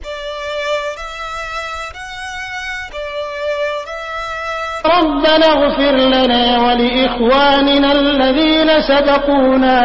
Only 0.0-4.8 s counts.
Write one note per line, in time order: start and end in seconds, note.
0.03 0.96 D5
0.96 1.93 E5
1.94 2.90 F#5
2.92 3.85 D5
3.85 4.82 E5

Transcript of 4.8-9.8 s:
ربنا اغفر لنا ولإخواننا الذين سبقونا